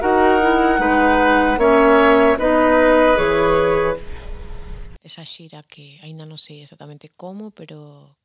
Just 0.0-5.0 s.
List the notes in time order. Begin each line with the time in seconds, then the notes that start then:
0.00 D#4 F#4 A#4 F#5
0.41 E4
0.78 G#3 D#4 B4
1.57 A#3 C#4 C#5 E5
2.38 B3 D#4 B4 D#5
3.15 E3 G#4 C#5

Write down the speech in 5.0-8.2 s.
esa xira que aínda non sei exactamente como, pero